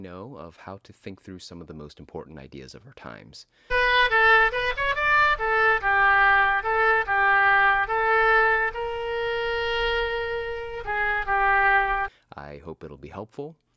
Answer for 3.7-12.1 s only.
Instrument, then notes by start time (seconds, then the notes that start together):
oboe
3.70 B4
4.09 A4
4.51 B4
4.76 C#5
4.95 D5
5.39 A4
5.81 G4
6.63 A4
7.06 G4
7.87 A4
8.74 A#4
10.84 G#4
11.25 G4